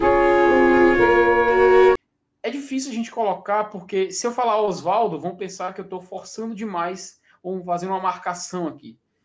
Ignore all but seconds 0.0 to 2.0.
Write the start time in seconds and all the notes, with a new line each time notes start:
0.00 C#4 F4 G#4 C#5
0.49 C4
0.98 A#3 A#4
1.48 F#4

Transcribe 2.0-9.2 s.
é difícil a gente colocar, porque se eu falar Oswaldo, vão pensar que eu estou forçando demais ou fazendo uma marcação aqui.